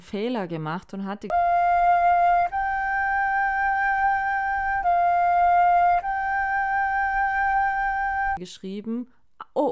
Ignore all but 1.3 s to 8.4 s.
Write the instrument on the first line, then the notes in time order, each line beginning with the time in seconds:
flute
1.30 F5
2.50 G5
4.83 F5
6.02 G5